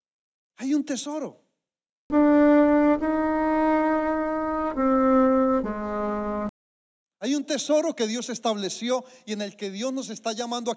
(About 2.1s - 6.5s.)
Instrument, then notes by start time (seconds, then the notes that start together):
bassoon
2.10 D4
2.99 D#4
4.75 C4
5.62 G#3